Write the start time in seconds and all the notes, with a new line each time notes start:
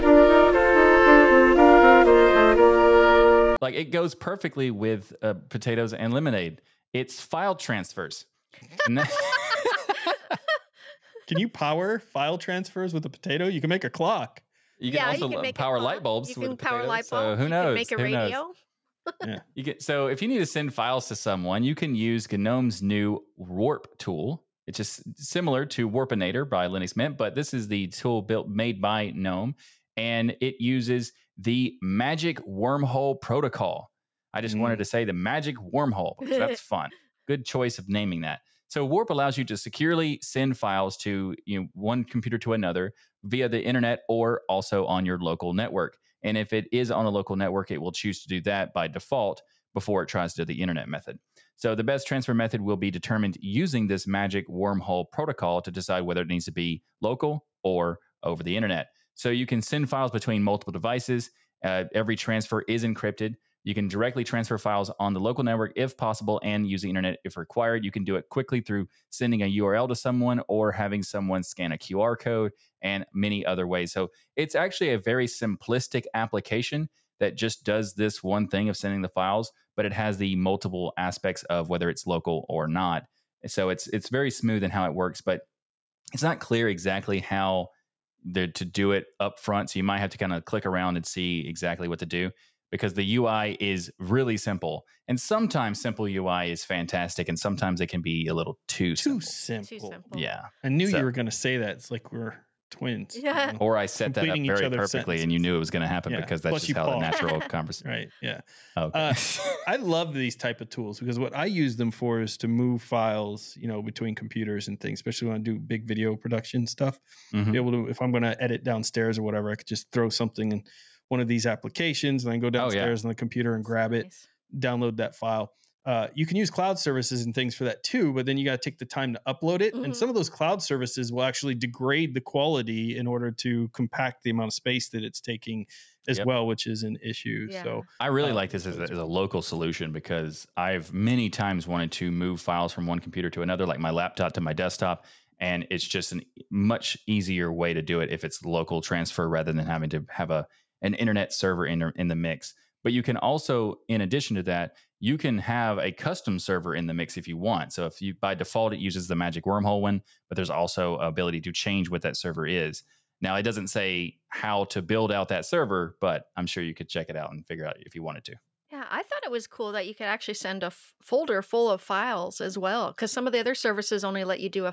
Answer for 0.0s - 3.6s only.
0.00 D4 F4 A#4 D5
0.27 D#4
0.52 F4 A4 C5
0.74 D#4
1.05 D4
1.29 C4
1.55 D4 A#4 F5
1.81 C4
2.04 A#3 C5 D#5
2.34 A3
2.55 A#3 A#4 D5